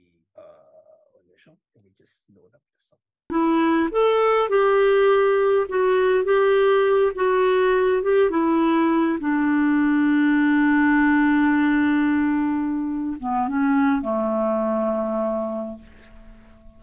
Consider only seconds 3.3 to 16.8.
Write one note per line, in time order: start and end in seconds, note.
3.30 3.89 E4
3.91 4.49 A4
4.49 5.66 G4
5.68 6.24 F#4
6.24 7.12 G4
7.15 8.02 F#4
8.02 8.30 G4
8.30 9.18 E4
9.19 13.16 D4
13.20 13.48 B3
13.48 14.01 C#4
14.01 15.78 A3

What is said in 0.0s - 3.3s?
uh one நிமிஷம் let me just load up